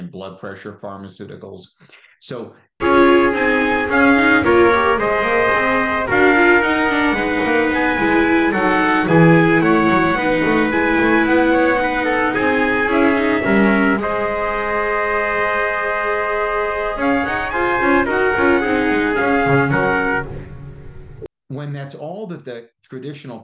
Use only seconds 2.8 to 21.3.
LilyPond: <<
  \new Staff \with { instrumentName = "trumpet" } { \time 4/4 \tempo 4 = 110 cis''4 gis''4 f''4 cis''4 | dis''2 f''4 fis''4~ | fis''4 gis''4. fis''4 gis''8~ | gis''8 fis''2 gis''4 fis''8~ |
fis''4. gis''4 e''4.~ | e''8 dis''2.~ dis''8~ | dis''2 f''8 fis''8 gis''4 | fis''2 f''4 fis''4 | }
  \new Staff \with { instrumentName = "trumpet" } { \time 4/4 gis'2. ais'4 | c''2 ais'2 | b'2~ b'8 a'4 gis'8~ | gis'8 cis''4 b'2~ b'8 |
cis''8 b'8 a'8 gis'2 ais'8~ | ais'8 c''2.~ c''8~ | c''2 cis''4 c''4 | ais'4 gis'2 ais'4 | }
  \new Staff \with { instrumentName = "viola" } { \time 4/4 f'4 dis'4 cis'8 dis'8 f'8 g'8 | gis'2 fis'8 f'8 dis'8 d'8 | dis'4. e'4 dis'4 e'8~ | e'4. dis'4 e'4.~ |
e'8 dis'2 e'8 dis'8 cis'8~ | cis'8 gis'2.~ gis'8~ | gis'2.~ gis'8 f'8 | fis'8 f'8 dis'4 cis'2 | }
  \new Staff \with { instrumentName = "double bass" } { \time 4/4 cis'4 c'4 cis'4 ais4 | gis8 ais8 c'4 d'4 dis'4 | gis8 ais8 b8 gis4 fis4 e8~ | e8 a8 fis8 b8 a8 gis8 a8 b8~ |
b4. c'4 cis'4 g8~ | g8 gis2.~ gis8~ | gis2 cis'8 dis'8 f'8 cis'8 | dis'8 cis'8 c'8 gis8 cis'8 cis8 fis4 | }
>>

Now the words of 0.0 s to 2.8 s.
and blood pressure pharmaceuticals. So